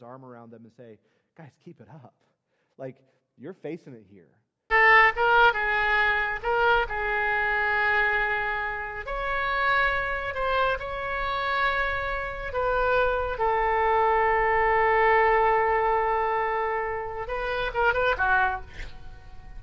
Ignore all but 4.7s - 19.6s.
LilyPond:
\new Staff \with { instrumentName = "oboe" } { \time 4/4 \tempo 4 = 138 a'4 ais'4 gis'2 | ais'4 gis'2.~ | gis'2 cis''2~ | cis''4 c''4 cis''2~ |
cis''2 b'2 | a'1~ | a'1~ | a'4 b'4 ais'8 b'8 fis'4 | }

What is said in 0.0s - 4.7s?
arm around them and say, guys, keep it up. Like, you're facing it here,